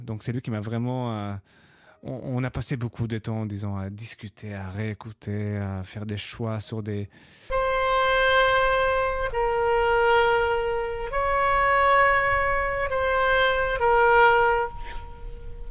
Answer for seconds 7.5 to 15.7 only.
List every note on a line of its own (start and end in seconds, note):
7.50 9.29 C5
9.32 11.11 A#4
11.11 12.90 C#5
12.90 13.79 C5
13.79 14.68 A#4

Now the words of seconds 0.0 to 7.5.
Donc c'est lui qui m'a vraiment. On, on a passé beaucoup de temps, disons, à discuter, à réécouter, à faire des choix sur des.